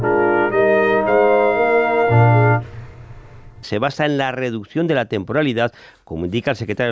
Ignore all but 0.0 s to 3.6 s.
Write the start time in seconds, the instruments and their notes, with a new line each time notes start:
0.00 tuba G#3, trombone D4, horn F4, trumpet A#4
0.50 tuba G3, trombone D#4, horn A#4, trumpet D#5
1.05 tuba G#3, horn C5, trumpet F5
1.55 tuba A#3, horn A#4
2.09 tuba A#2, trombone D4
2.31 horn G#4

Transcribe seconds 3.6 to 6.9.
se basa en la reducción de la temporalidad, como indica el secretario